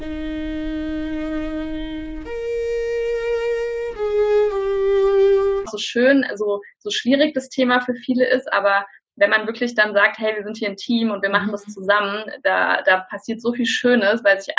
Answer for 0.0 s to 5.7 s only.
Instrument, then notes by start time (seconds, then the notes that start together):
viola
0.00 D#4
2.25 A#4
3.95 G#4
4.50 G4